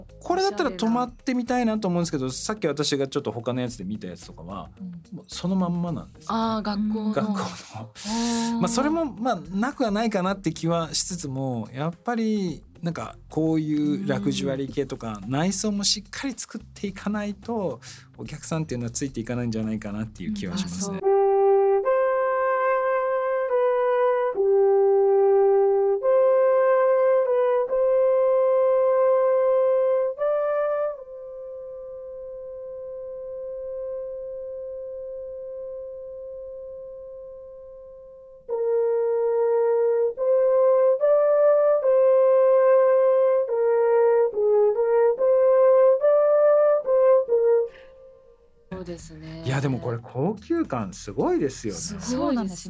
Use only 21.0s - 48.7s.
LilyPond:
\new Staff \with { instrumentName = "horn" } { \time 4/4 \tempo 4 = 72 g'4 c''2 b'4 | g'2 c''4. b'8 | c''2. d''4 | c''1~ |
c''1~ | c''4 ais'2 c''4 | d''4 c''2 ais'4 | gis'8 ais'8 c''4 d''4 c''8 ais'8 | }